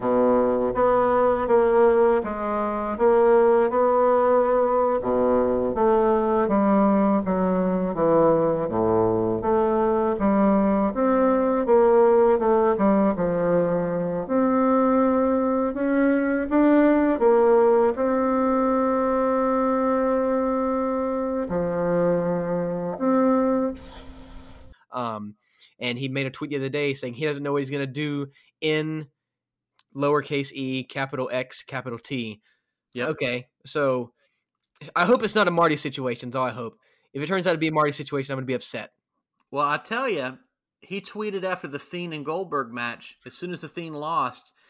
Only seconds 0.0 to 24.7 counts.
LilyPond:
\new Staff \with { instrumentName = "bassoon" } { \time 4/4 \tempo 4 = 81 b,4 b4 ais4 gis4 | ais4 b4.~ b16 b,4 a16~ | a8. g4 fis4 e4 a,16~ | a,8. a4 g4 c'4 ais16~ |
ais8. a8 g8 f4. c'8.~ | c'4~ c'16 cis'4 d'4 ais8.~ | ais16 c'2.~ c'8.~ | c'4 f2 c'4 | }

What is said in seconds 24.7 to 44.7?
Um, and he made a tweet the other day saying he doesn't know what he's going to do in lowercase e, capital X, capital T. Yeah. Okay. So I hope it's not a Marty situation. Is all I hope. If it turns out to be a Marty situation, I'm going to be upset. Well, I tell you, he tweeted after the Fiend and Goldberg match. As soon as the Fiend lost,